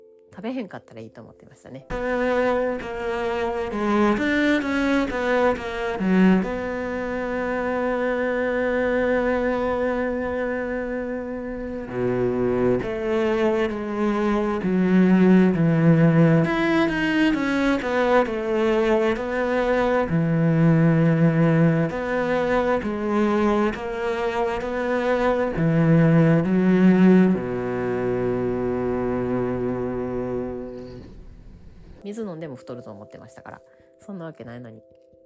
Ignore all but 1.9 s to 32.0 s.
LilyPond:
\new Staff \with { instrumentName = "cello" } { \time 4/4 \tempo 4 = 66 b4 ais4 gis8 d'8 cis'8 b8 | ais8 fis8 b2.~ | b2. b,4 | a4 gis4 fis4 e4 |
e'8 dis'8 cis'8 b8 a4 b4 | e2 b4 gis4 | ais4 b4 e4 fis4 | b,1 | }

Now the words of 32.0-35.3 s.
水飲んでも太ると思ってましたから。そんなわけないのに。